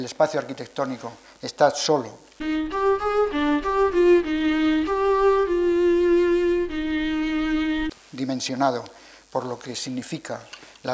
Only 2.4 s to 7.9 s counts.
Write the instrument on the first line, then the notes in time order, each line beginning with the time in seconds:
viola
2.40 D#4
2.71 G4
3.00 G#4
3.32 D4
3.63 G4
3.93 F4
4.24 D#4
4.86 G4
5.46 F4
6.69 D#4